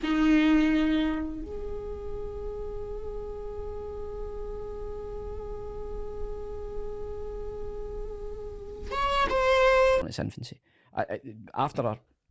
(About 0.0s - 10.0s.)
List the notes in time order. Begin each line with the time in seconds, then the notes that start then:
0.03 D#4
1.42 G#4
8.91 C#5
9.29 C5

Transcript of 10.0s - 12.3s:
in its infancy. I, I, after our